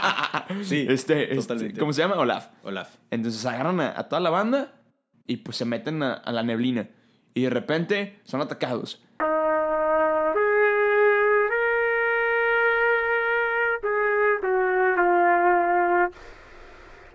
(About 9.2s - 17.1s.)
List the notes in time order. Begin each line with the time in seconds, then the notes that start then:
9.20 D#4
10.35 G#4
11.49 A#4
13.83 G#4
14.42 F#4
14.96 F4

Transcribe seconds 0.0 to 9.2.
sí. Este, este, totalmente. ¿Cómo se llama? Olaf. Olaf. Entonces agarran a, a toda la banda y pues se meten a, a la neblina. Y de repente son atacados.